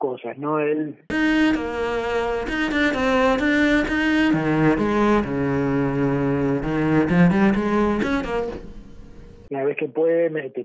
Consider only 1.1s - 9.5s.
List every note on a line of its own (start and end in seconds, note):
1.10 1.54 D#4
1.54 2.47 A#3
2.48 2.71 D#4
2.71 2.94 D4
2.94 3.39 C4
3.39 3.85 D4
3.87 4.33 D#4
4.33 4.77 D#3
4.77 5.23 G#3
5.24 6.62 C#3
6.62 7.08 D#3
7.09 7.30 F3
7.30 7.53 G3
7.54 8.01 G#3
8.02 8.24 C#4
8.24 8.47 A#3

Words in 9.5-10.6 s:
una vez que puede, mete